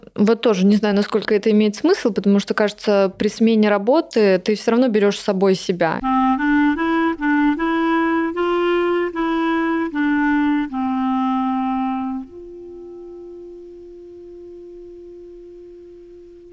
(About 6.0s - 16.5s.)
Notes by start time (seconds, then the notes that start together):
6.01 C4
6.37 D4
6.75 E4
7.18 D4
7.56 E4
8.33 F4
9.12 E4
9.91 D4
10.69 C4
12.24 F4